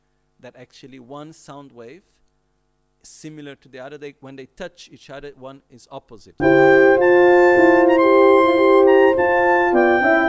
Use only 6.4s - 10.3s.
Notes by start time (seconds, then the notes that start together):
6.40 E4 G4 C5 G5
6.96 F4 A5
7.56 E4
7.87 A#5
7.97 G4 C6
8.44 F4
8.57 G4
8.86 A#5
9.16 F4 A5
9.72 B3 D5 G5
10.00 C#4 E4 E5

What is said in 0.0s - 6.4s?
That actually one sound wave similar to the other. They, when they touch each other, one is opposite.